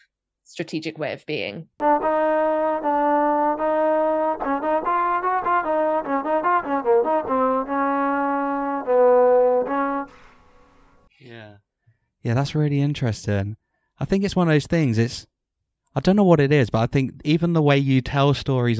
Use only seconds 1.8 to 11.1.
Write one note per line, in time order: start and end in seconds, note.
1.80 2.00 D4
2.02 2.82 D#4
2.82 3.57 D4
3.57 4.38 D#4
4.44 4.62 C#4
4.62 4.82 D#4
4.85 5.22 F4
5.22 5.42 F#4
5.44 5.64 F4
5.64 6.04 D#4
6.04 6.24 C#4
6.24 6.43 D#4
6.43 6.63 F4
6.63 6.83 C#4
6.83 7.03 A#3
7.03 7.24 D#4
7.27 7.66 C4
7.66 8.85 C#4
8.85 9.65 B3
9.66 10.07 C#4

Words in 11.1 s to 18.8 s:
Yeah. Yeah, that's really interesting. I think it's one of those things. It's I don't know what it is, but I think even the way you tell stories